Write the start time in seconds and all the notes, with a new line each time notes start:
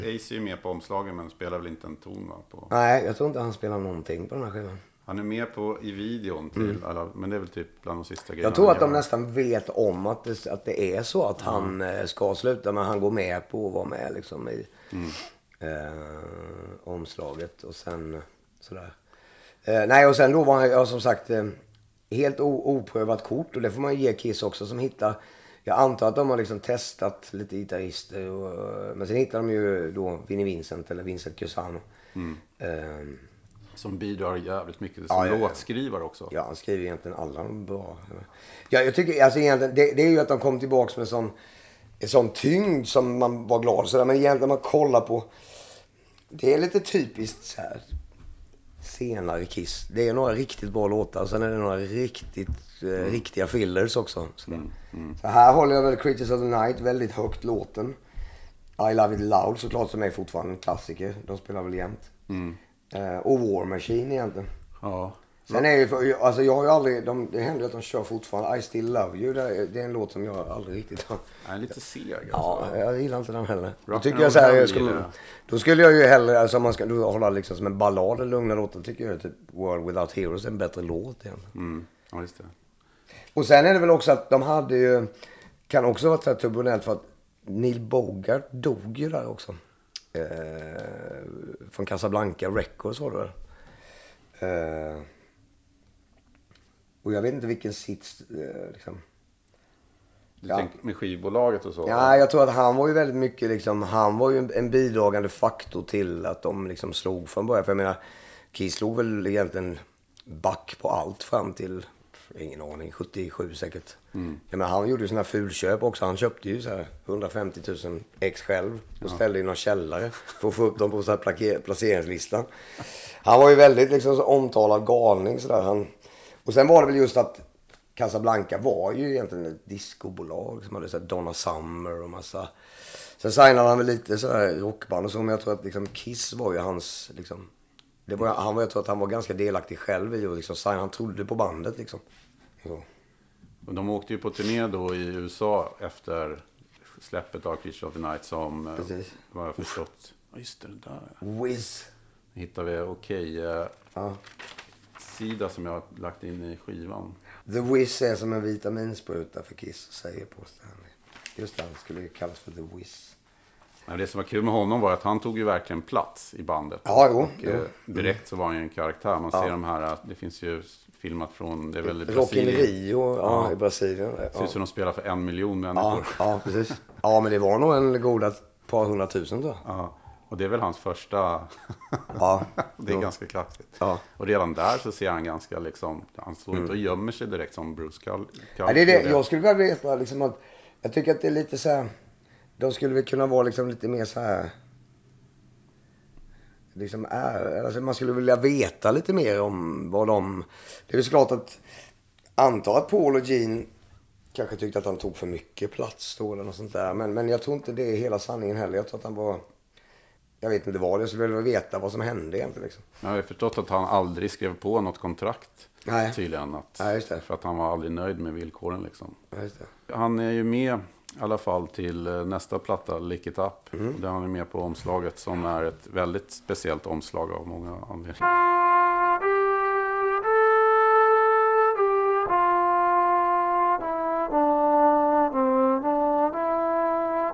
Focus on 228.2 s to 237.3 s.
228.20 F4
229.20 G4
230.22 A4
231.75 G4
232.28 F4
233.80 E4
234.30 D4
235.31 C4
235.81 D4
236.32 E4